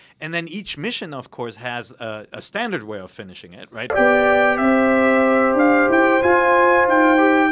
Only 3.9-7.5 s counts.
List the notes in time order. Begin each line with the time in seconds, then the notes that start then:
3.90 G4 D5 G5
3.97 B3
4.57 C4 C5 E5
5.54 D4 F5
5.89 E4 G5
6.22 F4 G#5
6.87 D#4 G5
7.17 G4